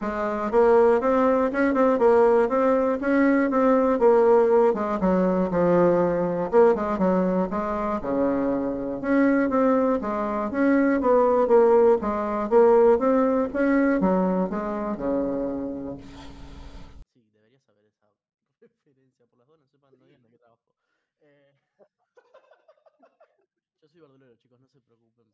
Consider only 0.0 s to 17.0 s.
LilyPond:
\new Staff \with { instrumentName = "bassoon" } { \time 4/4 \tempo 4 = 120 gis4 ais4 c'4 cis'8 c'8 | ais4 c'4 cis'4 c'4 | ais4. gis8 fis4 f4~ | f4 ais8 gis8 fis4 gis4 |
cis2 cis'4 c'4 | gis4 cis'4 b4 ais4 | gis4 ais4 c'4 cis'4 | fis4 gis4 cis2 | }